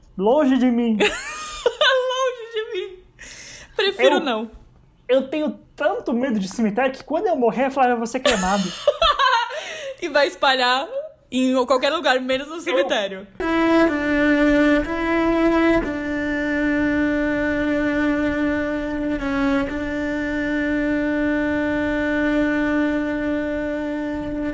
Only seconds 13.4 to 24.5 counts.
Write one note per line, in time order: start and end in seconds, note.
13.40 13.87 E4
13.87 14.84 D4
14.85 15.81 E4
15.84 19.19 D4
19.19 19.68 C#4
19.69 24.53 D4